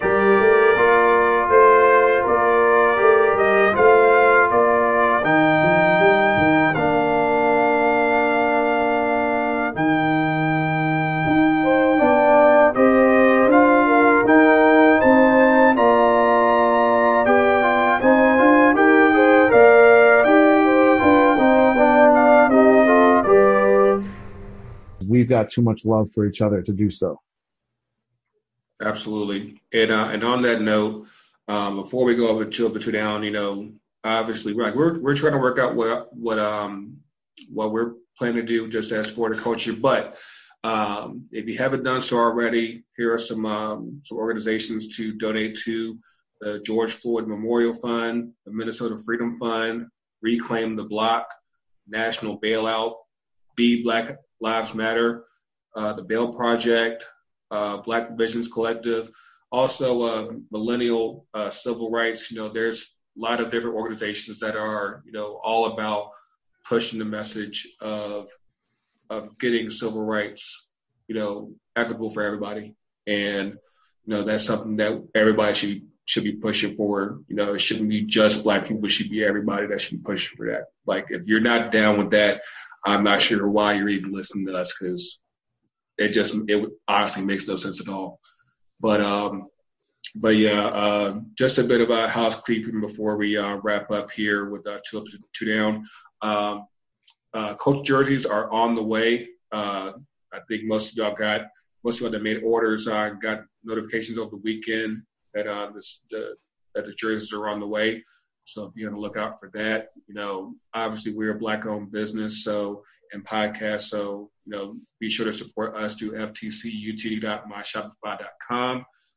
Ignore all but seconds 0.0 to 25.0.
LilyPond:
<<
  \new Staff \with { instrumentName = "trumpet" } { \time 4/4 \tempo 4 = 80 d''2 c''4 d''4~ | d''8 dis''8 f''4 d''4 g''4~ | g''4 f''2.~ | f''4 g''2.~ |
g''4 dis''4 f''4 g''4 | a''4 ais''2 g''4 | gis''4 g''4 f''4 g''4~ | g''4. f''8 dis''4 d''4 | }
  \new Staff \with { instrumentName = "horn" } { \time 4/4 ais'2 c''4 ais'4~ | ais'4 c''4 ais'2~ | ais'1~ | ais'2.~ ais'8 c''8 |
d''4 c''4. ais'4. | c''4 d''2. | c''4 ais'8 c''8 d''4. c''8 | b'8 c''8 d''4 g'8 a'8 b'4 | }
  \new Staff \with { instrumentName = "trombone" } { \time 4/4 g'4 f'2. | g'4 f'2 dis'4~ | dis'4 d'2.~ | d'4 dis'2. |
d'4 g'4 f'4 dis'4~ | dis'4 f'2 g'8 f'8 | dis'8 f'8 g'8 gis'8 ais'4 g'4 | f'8 dis'8 d'4 dis'8 f'8 g'4 | }
  \new Staff \with { instrumentName = "tuba" } { \time 4/4 g8 a8 ais4 a4 ais4 | a8 g8 a4 ais4 dis8 f8 | g8 dis8 ais2.~ | ais4 dis2 dis'4 |
b4 c'4 d'4 dis'4 | c'4 ais2 b4 | c'8 d'8 dis'4 ais4 dis'4 | d'8 c'8 b4 c'4 g4 | }
>>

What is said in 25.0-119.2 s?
we've got too much love for each other to do so. Absolutely. And uh, and on that note, um, before we go over to up two down, you know, obviously, right, we're we're trying to work out what what um what we're planning to do just as for the culture. But um, if you haven't done so already, here are some um, some organizations to donate to the George Floyd Memorial Fund, the Minnesota Freedom Fund, Reclaim the Block, National Bailout, Be Black Lives Matter, uh, the Bail Project, uh, Black Visions Collective, also uh, Millennial uh, Civil Rights. You know, there's a lot of different organizations that are, you know, all about pushing the message of of getting civil rights, you know, equitable for everybody. And you know, that's something that everybody should should be pushing for. You know, it shouldn't be just black people. It should be everybody that should be pushing for that. Like, if you're not down with that, I'm not sure why you're even listening to us because it just, it honestly makes no sense at all. But, um, but yeah, uh, just a bit about housekeeping before we uh, wrap up here with uh, two up, two down. Um, uh, coach jerseys are on the way. Uh, I think most of y'all got most of y'all that made orders uh, got notifications over the weekend that uh, this, the, that the jerseys are on the way. So be on the lookout for that. You know, obviously we're a black owned business, so and podcast. So, you know, be sure to support us through ftcut.myshopify.com.